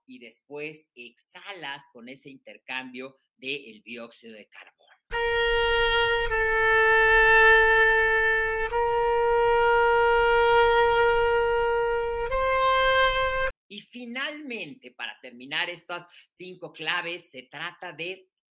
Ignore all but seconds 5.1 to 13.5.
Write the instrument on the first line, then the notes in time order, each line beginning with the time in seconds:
oboe
5.12 A#4
6.29 A4
8.71 A#4
12.30 C5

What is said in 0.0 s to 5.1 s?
y después exhalas con ese intercambio del dióxido de carbono.